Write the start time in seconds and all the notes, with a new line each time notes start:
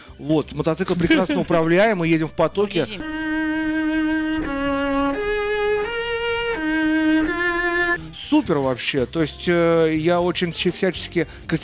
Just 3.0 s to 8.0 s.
3.00 D#4
4.45 C#4
5.14 G#4
5.85 A#4
6.55 D#4
7.26 F4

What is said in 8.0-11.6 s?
Супер вообще. То есть э, я очень всячески